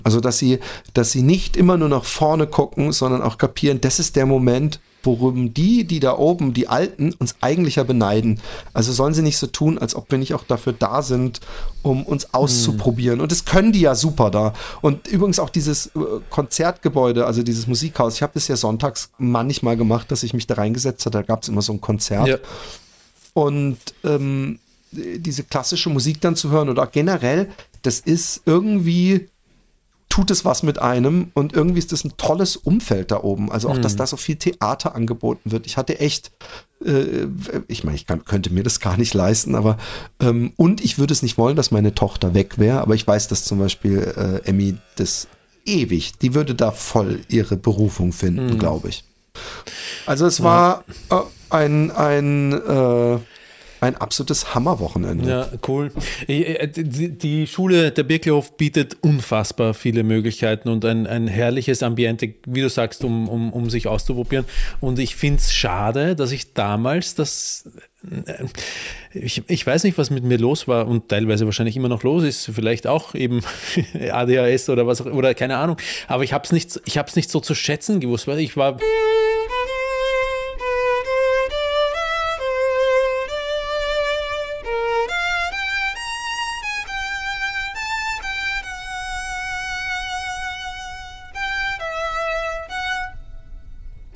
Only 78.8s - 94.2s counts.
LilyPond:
\new Staff \with { instrumentName = "violin" } { \time 4/4 \tempo 4 = 134 a'4. b'8 c''2 | b'4 c''4 d''4 e''4 | c''2 d''2~ | d''4 ais'4 f''4 g''4 |
ais''4. gis''8 g''2 | a''4 g''4 fis''2~ | fis''1 | g''4 e''2 fis''4 | }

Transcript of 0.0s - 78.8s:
Also, dass sie, dass sie nicht immer nur nach vorne gucken, sondern auch kapieren, das ist der Moment, worum die, die da oben, die Alten, uns eigentlich ja beneiden. Also sollen sie nicht so tun, als ob wir nicht auch dafür da sind, um uns auszuprobieren. Und das können die ja super da. Und übrigens auch dieses äh, Konzertgebäude, also dieses Musikhaus, ich habe das ja sonntags manchmal gemacht, dass ich mich da reingesetzt habe, da gab es immer so ein Konzert. Ja. Und ähm, diese klassische Musik dann zu hören oder generell, das ist irgendwie tut es was mit einem und irgendwie ist das ein tolles Umfeld da oben. Also auch, dass da so viel Theater angeboten wird. Ich hatte echt, äh, ich meine, ich kann, könnte mir das gar nicht leisten, aber ähm, und ich würde es nicht wollen, dass meine Tochter weg wäre, aber ich weiß, dass zum Beispiel äh, Emmy das ewig, die würde da voll ihre Berufung finden, glaube ich. Also es war äh, ein, ein, äh, ein absolutes Hammerwochenende. Ja, cool. Äh, Die, die Schule der Birkelhof bietet unfassbar viele Möglichkeiten und ein, ein herrliches Ambiente, wie du sagst, um, um, um sich auszuprobieren. Und ich finde es schade, dass ich damals das. Äh, Ich, ich weiß nicht, was mit mir los war und teilweise wahrscheinlich immer noch los ist. Vielleicht auch eben ADHS oder was auch, oder keine Ahnung. Aber ich habe es nicht, ich hab's nicht so zu schätzen gewusst, weil ich war